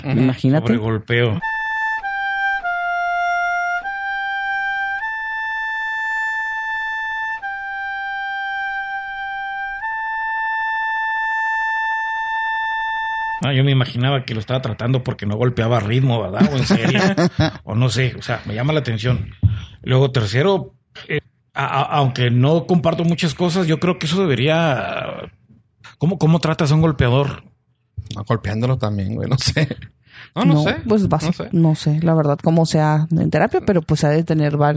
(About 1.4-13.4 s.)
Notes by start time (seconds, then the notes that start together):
1.40 A5
2.01 G5
2.62 F5
3.82 G5
5.00 A5
7.41 G5
9.80 A5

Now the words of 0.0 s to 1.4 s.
Imagínate. Sobre golpeo.